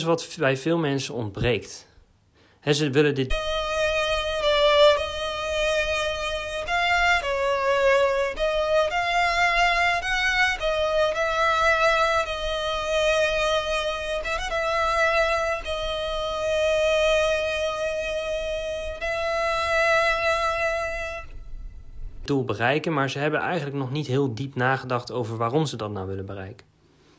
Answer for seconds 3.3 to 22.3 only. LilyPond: \new Staff \with { instrumentName = "violin" } { \time 4/4 \tempo 4 = 107 dis''2 d''4 dis''4~ | dis''2 f''4 cis''4~ | cis''4 dis''4 f''2 | fis''4 dis''4 e''2 |
dis''2.~ dis''8 e''16 fis''16 | e''2 dis''2~ | dis''1 | e''1 | }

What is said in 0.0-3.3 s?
wat bij veel mensen ontbreekt ze willen dit